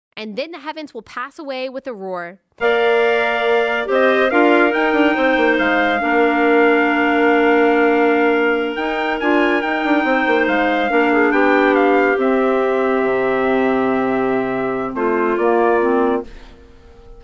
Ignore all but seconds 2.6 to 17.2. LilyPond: <<
  \new Staff \with { instrumentName = "trumpet" } { \time 4/4 \tempo 4 = 141 f''2. dis''4 | f''4 g''2 f''4~ | f''1~ | f''2~ f''8 g''4 gis''8~ |
gis''8 g''2 f''4.~ | f''8 g''4 f''4 e''4.~ | e''1~ | e''4 c''4 d''2 | }
  \new Staff \with { instrumentName = "clarinet" } { \time 4/4 d''2. c''4 | ais'2 c''2 | ais'1~ | ais'1~ |
ais'4. c''2 ais'8 | gis'8 g'2.~ g'8~ | g'1~ | g'4 f'2. | }
  \new Staff \with { instrumentName = "clarinet" } { \time 4/4 ais'2. g'4 | f'4 dis'2. | d'1~ | d'2~ d'8 dis'4 f'8~ |
f'8 dis'2. d'8~ | d'2~ d'8 c'4.~ | c'1~ | c'2 ais4 c'4 | }
  \new Staff \with { instrumentName = "bassoon" } { \time 4/4 ais2. c'4 | d'4 dis'8 d'8 c'8 ais8 gis4 | ais1~ | ais2~ ais8 dis'4 d'8~ |
d'8 dis'8 d'8 c'8 ais8 gis4 ais8~ | ais8 b2 c'4.~ | c'8 c2.~ c8~ | c4 a4 ais2 | }
>>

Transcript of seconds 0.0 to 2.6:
and then the heavens will pass away with a roar,